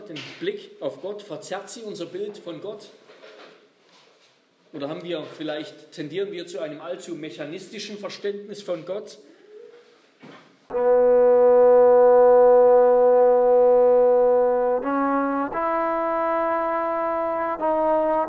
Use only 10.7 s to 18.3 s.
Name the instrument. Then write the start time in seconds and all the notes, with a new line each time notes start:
trombone
10.70 B3
14.82 C#4
15.53 E4
17.59 D#4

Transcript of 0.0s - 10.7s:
den Blick auf Gott? Verzerrt sie unser Bild von Gott? Oder haben wir vielleicht, tendieren wir zu einem allzu mechanistischen Verständnis von Gott,